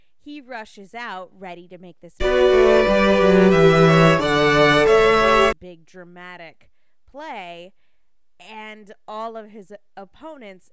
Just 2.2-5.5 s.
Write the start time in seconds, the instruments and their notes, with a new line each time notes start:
2.20 cello B3, viola F#4, violin B4 D5
2.51 cello A3
2.87 cello G3, viola G4
3.20 cello F#3
3.50 cello E3, violin E5
3.87 violin C#5
4.18 cello D3, viola A4, violin D5 F#5
4.86 cello A3, violin C#5 E5
5.21 viola G4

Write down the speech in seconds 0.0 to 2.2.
he rushes out ready to make this